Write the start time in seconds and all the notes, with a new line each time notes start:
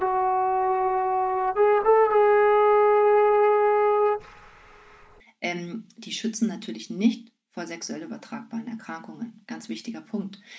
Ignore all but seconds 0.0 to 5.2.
0.00 F#4
1.55 G#4
1.84 A4
2.10 G#4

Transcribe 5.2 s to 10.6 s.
ähm, die schützen natürlich nicht vor sexuell übertragbaren Erkrankungen. Ganz wichtiger Punkt.